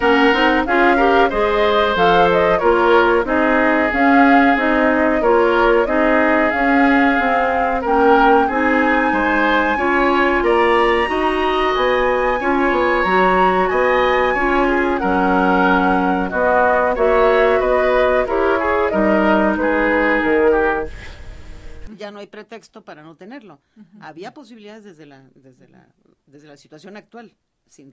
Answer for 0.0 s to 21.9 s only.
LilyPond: <<
  \new Staff \with { instrumentName = "flute" } { \time 4/4 \tempo 4 = 92 fis''4 f''4 dis''4 f''8 dis''8 | cis''4 dis''4 f''4 dis''4 | cis''4 dis''4 f''2 | g''4 gis''2. |
ais''2 gis''2 | ais''4 gis''2 fis''4~ | fis''4 dis''4 e''4 dis''4 | cis''4 dis''4 b'4 ais'4 | }
  \new Staff \with { instrumentName = "oboe" } { \time 4/4 ais'4 gis'8 ais'8 c''2 | ais'4 gis'2. | ais'4 gis'2. | ais'4 gis'4 c''4 cis''4 |
d''4 dis''2 cis''4~ | cis''4 dis''4 cis''8 gis'8 ais'4~ | ais'4 fis'4 cis''4 b'4 | ais'8 gis'8 ais'4 gis'4. g'8 | }
  \new Staff \with { instrumentName = "clarinet" } { \time 4/4 cis'8 dis'8 f'8 g'8 gis'4 a'4 | f'4 dis'4 cis'4 dis'4 | f'4 dis'4 cis'4 c'4 | cis'4 dis'2 f'4~ |
f'4 fis'2 f'4 | fis'2 f'4 cis'4~ | cis'4 b4 fis'2 | g'8 gis'8 dis'2. | }
  \new Staff \with { instrumentName = "bassoon" } { \time 4/4 ais8 c'8 cis'4 gis4 f4 | ais4 c'4 cis'4 c'4 | ais4 c'4 cis'4 c'4 | ais4 c'4 gis4 cis'4 |
ais4 dis'4 b4 cis'8 b8 | fis4 b4 cis'4 fis4~ | fis4 b4 ais4 b4 | e'4 g4 gis4 dis4 | }
>>